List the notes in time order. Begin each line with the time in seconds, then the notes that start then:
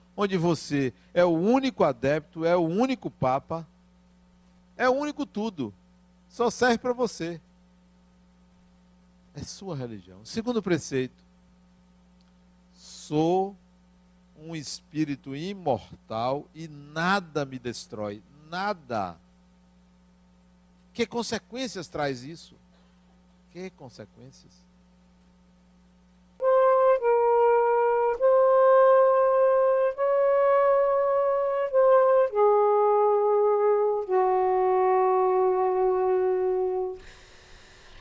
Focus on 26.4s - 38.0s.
26.40 C5
26.98 A#4
28.19 C5
29.94 C#5
31.71 C5
32.29 G#4
34.04 F#4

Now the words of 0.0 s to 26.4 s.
Onde você é o único adepto, é o único papa, é o único tudo só serve para você. É sua religião. Segundo preceito: sou um espírito imortal e nada me destrói. Nada. Que consequências traz isso? Que consequências?